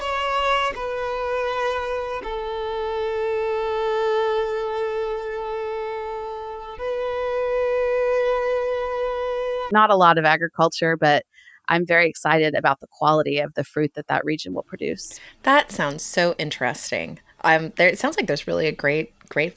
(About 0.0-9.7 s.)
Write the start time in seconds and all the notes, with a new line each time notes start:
0.00 C#5
0.75 B4
2.23 A4
6.78 B4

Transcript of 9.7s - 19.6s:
not a lot of agriculture, but I'm very excited about the quality of the fruit that that region will produce. That sounds so interesting. Um, there, it sounds like there's really a great, great